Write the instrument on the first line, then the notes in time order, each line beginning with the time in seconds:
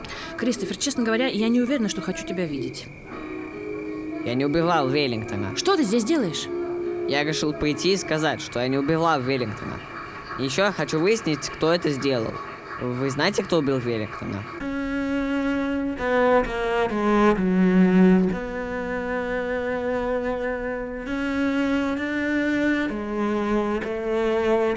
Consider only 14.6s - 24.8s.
cello
14.60 C#4
15.98 B3
16.45 A#3
16.90 G#3
17.36 F#3
18.33 B3
21.06 C#4
21.97 D4
22.89 G#3
23.83 A3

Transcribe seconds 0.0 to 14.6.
Кристофер, честно говоря, я не уверена, что хочу тебя видеть. Я не убивал Веллингтона. Что ты здесь делаешь? Я решил прийти и сказать, что я не убивал Веллингтона. Еще я хочу выяснить, кто это сделал. Вы знаете, кто убил Веллингтона?